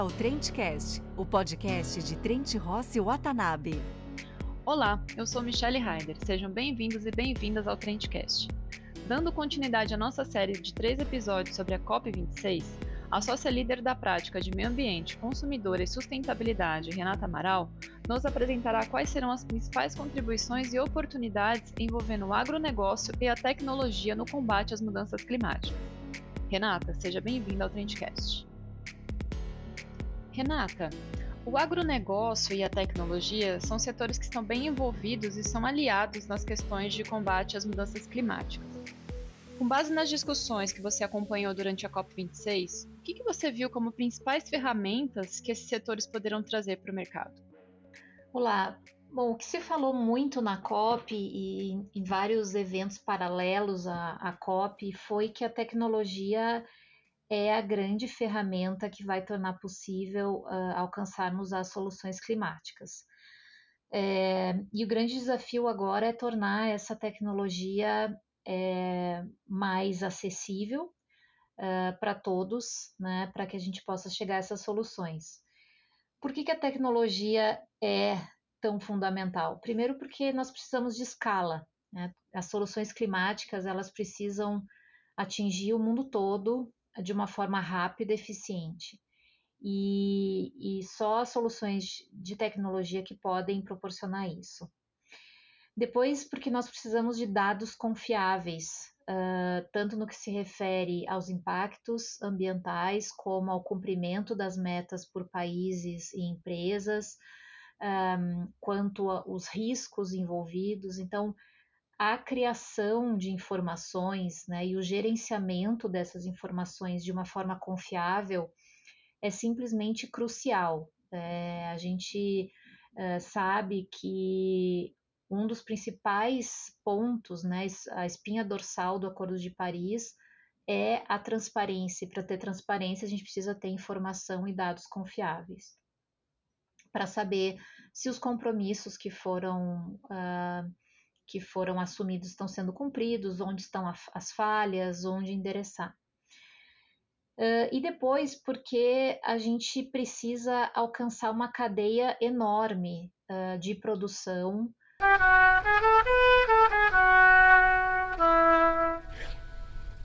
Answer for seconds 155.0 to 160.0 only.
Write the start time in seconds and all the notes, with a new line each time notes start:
155.00 G4
155.18 F#4
155.64 G#4
155.81 A4
156.05 B4
156.47 A4
156.70 G#4
156.91 F#4
158.17 E4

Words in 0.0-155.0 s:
o Trendcast, o podcast de Trent Rossi Watanabe. Olá, eu sou Michelle Heider. Sejam bem-vindos e bem-vindas ao Trendcast. Dando continuidade à nossa série de três episódios sobre a COP26, a sócia líder da prática de meio ambiente, consumidor e sustentabilidade, Renata Amaral, nos apresentará quais serão as principais contribuições e oportunidades envolvendo o agronegócio e a tecnologia no combate às mudanças climáticas. Renata, seja bem-vinda ao Trendcast. Renata, o agronegócio e a tecnologia são setores que estão bem envolvidos e são aliados nas questões de combate às mudanças climáticas. Com base nas discussões que você acompanhou durante a COP26, o que, você viu como principais ferramentas que esses setores poderão trazer para o mercado? Olá. Bom, o que se falou muito na COP e em vários eventos paralelos à, à COP foi que a tecnologia é a grande ferramenta que vai tornar possível uh, alcançarmos as soluções climáticas. É, e o grande desafio agora é tornar essa tecnologia é, mais acessível uh, para todos, né, para que a gente possa chegar a essas soluções. Por que, que a tecnologia é tão fundamental? Primeiro, porque nós precisamos de escala. Né? As soluções climáticas elas precisam atingir o mundo todo de uma forma rápida e eficiente. E, e só soluções de tecnologia que podem proporcionar isso. Depois, porque nós precisamos de dados confiáveis, uh, tanto no que se refere aos impactos ambientais, como ao cumprimento das metas por países e empresas, um, quanto aos riscos envolvidos. Então, a criação de informações né, e o gerenciamento dessas informações de uma forma confiável é simplesmente crucial. É, a gente é, sabe que um dos principais pontos, né, a espinha dorsal do Acordo de Paris, é a transparência. Para ter transparência, a gente precisa ter informação e dados confiáveis para saber se os compromissos que foram uh, que foram assumidos estão sendo cumpridos, onde estão as falhas, onde endereçar. Uh, e depois, porque a gente precisa alcançar uma cadeia enorme uh, de produção